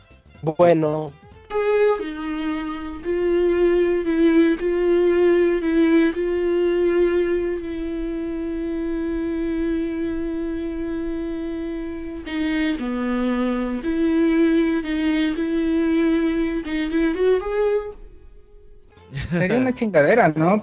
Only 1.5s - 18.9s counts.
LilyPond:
\new Staff \with { instrumentName = "viola" } { \time 4/4 \tempo 4 = 117 gis'4 dis'2 f'4~ | f'4 e'4 f'2 | e'4 f'2. | e'1~ |
e'1~ | e'4 dis'4 b2 | e'2 dis'4 e'4~ | e'4. dis'8 e'8 fis'8 gis'4 | }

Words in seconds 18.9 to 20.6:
Sería una chingadera, ¿no?